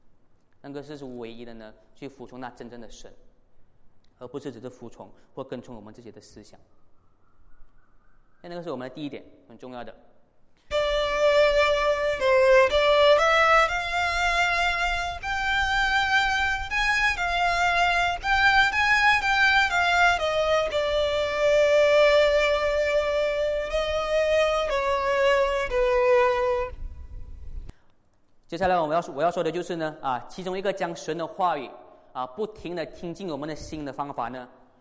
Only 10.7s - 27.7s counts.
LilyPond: \new Staff \with { instrumentName = "violin" } { \time 4/4 \tempo 4 = 120 d''2. c''4 | d''4 e''4 f''2~ | f''4 g''2. | gis''4 f''2 g''4 |
gis''4 g''4 f''4 dis''4 | d''1~ | d''2 dis''2 | cis''2 b'2 | }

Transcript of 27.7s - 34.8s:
接下来我们要说我要说的就是呢啊，其中一个将神的话语啊不停的听进我们的心的方法呢，